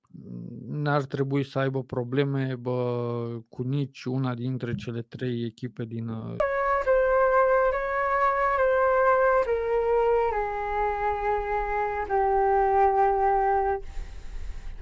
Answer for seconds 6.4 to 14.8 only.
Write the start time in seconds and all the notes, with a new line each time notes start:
6.40 C#5
6.85 C5
7.72 C#5
8.57 C5
9.46 A#4
10.31 G#4
12.08 G4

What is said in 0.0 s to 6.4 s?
N-ar trebui să aibă probleme bă, cu nici una dintre cele trei echipe din, uh,